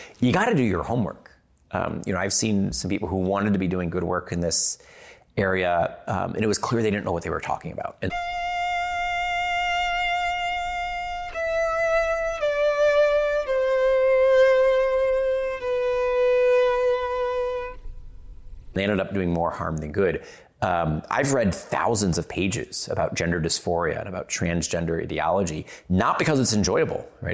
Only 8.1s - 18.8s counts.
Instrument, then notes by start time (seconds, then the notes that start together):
violin
8.10 F5
11.33 E5
12.40 D5
13.46 C5
15.60 B4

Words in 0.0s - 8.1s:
You got to do your homework. Um, you know, I've seen some people who wanted to be doing good work in this area, um, and it was clear they didn't know what they were talking about, and